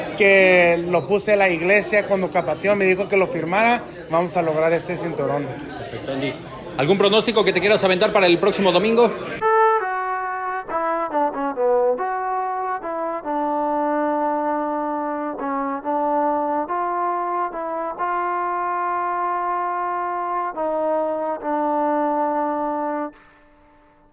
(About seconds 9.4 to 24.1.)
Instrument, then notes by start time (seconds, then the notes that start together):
trombone
9.40 A4
9.80 F#4
10.70 E4
11.10 D4
11.34 C#4
11.55 B3
11.97 F#4
12.81 E4
13.23 D4
15.39 C#4
15.82 D4
16.67 F4
17.52 E4
17.98 F4
20.54 D#4
21.41 D4